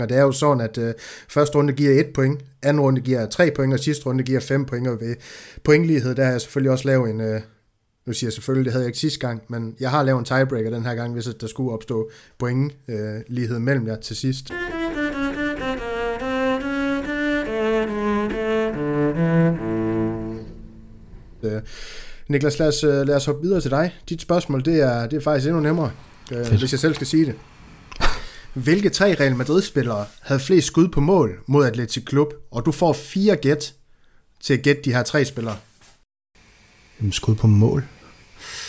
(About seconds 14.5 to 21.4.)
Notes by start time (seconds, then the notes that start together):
14.50 F4
14.71 E4
14.94 D4
15.13 C#4
15.34 D4
15.60 C4
15.78 A#3
16.20 C4
16.61 C#4
17.05 D4
17.46 A3
17.87 G#3
18.31 A3
18.74 D3
19.15 E3
19.58 A2